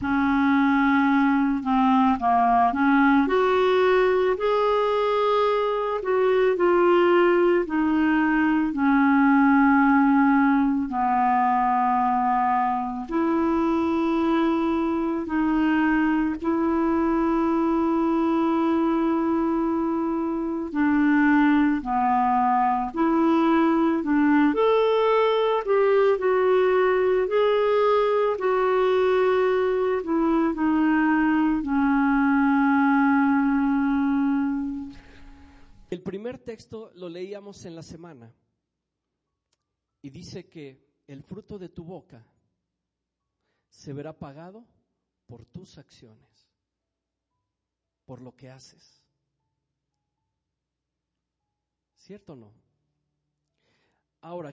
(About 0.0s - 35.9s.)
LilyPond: \new Staff \with { instrumentName = "clarinet" } { \time 4/4 \tempo 4 = 55 cis'4. c'8 ais8 cis'8 fis'4 | gis'4. fis'8 f'4 dis'4 | cis'2 b2 | e'2 dis'4 e'4~ |
e'2. d'4 | b4 e'4 d'8 a'4 g'8 | fis'4 gis'4 fis'4. e'8 | dis'4 cis'2. | }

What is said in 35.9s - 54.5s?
el primer texto lo leíamos en la semana y dice que el fruto de tu boca se verá pagado por tus acciones, por lo que haces. ¿Cierto o no? Ahora,